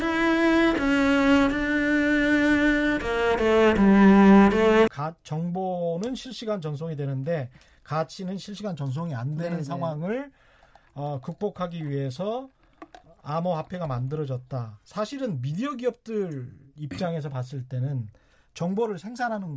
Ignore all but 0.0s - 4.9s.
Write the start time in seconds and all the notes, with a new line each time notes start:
0.00 E4
0.78 C#4
1.50 D4
3.00 A#3
3.38 A3
3.76 G3
4.51 A3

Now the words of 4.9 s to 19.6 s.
가 정보는 실시간 전송이 되는데 가치는 실시간 전송이 안 되는 네네. 네. 상황을 어, 극복하기 위해서 암호화폐가 만들어졌다. 사실은 미디어 기업들 입장에서 봤을 때는 정보를 생산하는